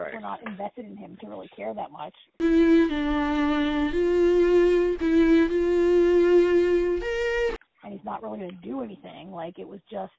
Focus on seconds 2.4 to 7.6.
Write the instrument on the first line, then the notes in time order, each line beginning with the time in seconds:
viola
2.40 E4
2.89 D4
3.92 F4
5.00 E4
5.49 F4
7.01 A#4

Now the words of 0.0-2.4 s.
Right. We're not invested in him to really care that much,